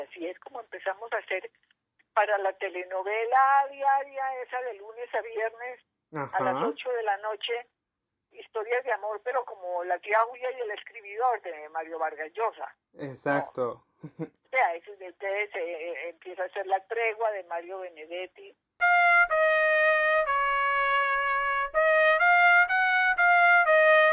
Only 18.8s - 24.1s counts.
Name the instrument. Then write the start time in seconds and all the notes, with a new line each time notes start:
trumpet
18.80 F5
19.29 D#5
20.25 C#5
21.73 D#5
22.19 F5
22.68 F#5
23.17 F5
23.65 D#5